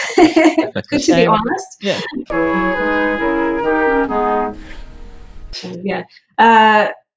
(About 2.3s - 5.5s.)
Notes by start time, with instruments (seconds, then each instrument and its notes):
2.30 bassoon E3, clarinet E4, oboe G#4, flute C#5
2.53 bassoon F#3
2.74 bassoon G#3, clarinet D#4, flute B4
3.15 bassoon C#3, clarinet E4, flute A#4
3.61 bassoon D#3, clarinet D#4, oboe G4
3.86 clarinet C#4
4.07 bassoon G#3, clarinet B3, oboe D#4, flute G#4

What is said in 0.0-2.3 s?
Good to be honest. Yeah.